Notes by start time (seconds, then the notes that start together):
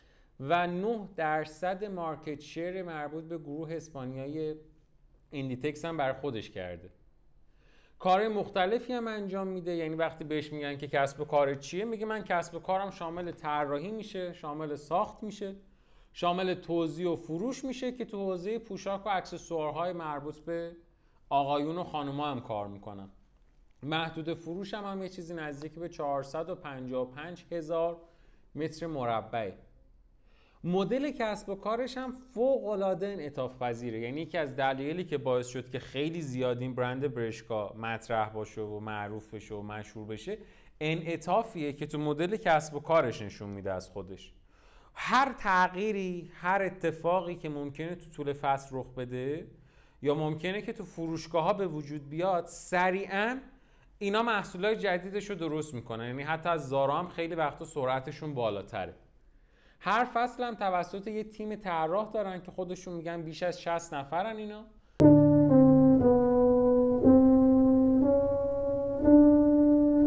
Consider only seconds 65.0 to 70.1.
65.00 D4
65.49 C4
66.00 B3
67.03 C4
68.01 C#4
69.04 D4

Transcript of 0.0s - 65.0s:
و 9 درصد market share مربوط به گروه اسپانیایی ایندیتکس هم بر خودش کرده. کار مختلفی هم انجام میده. یعنی وقتی بهش میگن که کسب و کار چیه میگه من کسب و کارم شامل طراحی میشه شامل ساخت میشه. شامل توزیع و فروش میشه که تو حوزه پوشاک و اکسسوارهای مربوط به آقایون و خانوما هم کار می‌کنم محدود فروش هم, هم یه چیزی نزدیک به 455 هزار متر مربع مدل کسب و کارش هم فوق العاده انعطاف پذیره یعنی یکی از دلایلی که باعث شد که خیلی زیاد این برند برشکا مطرح باشه و معروف بشه و مشهور بشه انعطافیه که تو مدل کسب و کارش نشون میده از خودش. هر تغییری هر اتفاقی که ممکنه تو طول فصل رخ بده یا ممکنه که تو فروشگاه ها به وجود بیاد سریعا اینا محصولات جدیدش رو درست می‌کنن. یعنی حتی از زارا هم خیلی وقتا سرعتشون بالاتره. هر فصل هم توسط یه تیم طراح دارن که خودشون میگن بیش از 60 نفرن اینا.